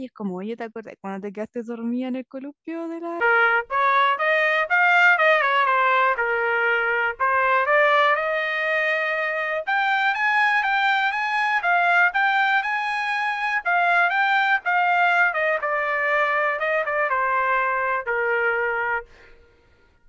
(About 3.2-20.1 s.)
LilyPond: \new Staff \with { instrumentName = "trumpet" } { \time 4/4 \tempo 4 = 121 ais'4 cis''4 dis''4 f''4 | dis''8 cis''8 c''4 ais'2 | c''4 d''4 dis''2~ | dis''4 g''4 gis''4 g''4 |
gis''4 f''4 g''4 gis''4~ | gis''4 f''4 g''4 f''4~ | f''8 dis''8 d''2 dis''8 d''8 | c''2 ais'2 | }